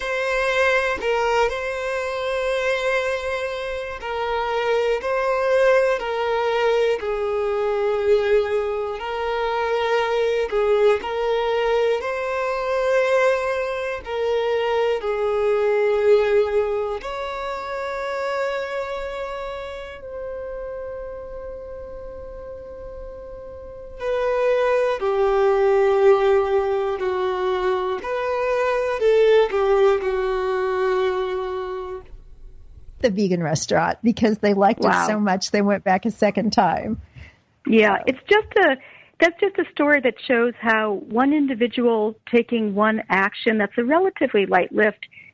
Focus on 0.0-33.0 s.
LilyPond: \new Staff \with { instrumentName = "violin" } { \time 4/4 \tempo 4 = 60 c''4 ais'8 c''2~ c''8 | ais'4 c''4 ais'4 gis'4~ | gis'4 ais'4. gis'8 ais'4 | c''2 ais'4 gis'4~ |
gis'4 cis''2. | c''1 | b'4 g'2 fis'4 | b'4 a'8 g'8 fis'2 | }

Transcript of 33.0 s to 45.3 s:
the vegan restaurant because they liked wow. it so much they went back a second time. Yeah, it's just a that's just a story that shows how one individual taking one action that's a relatively light lift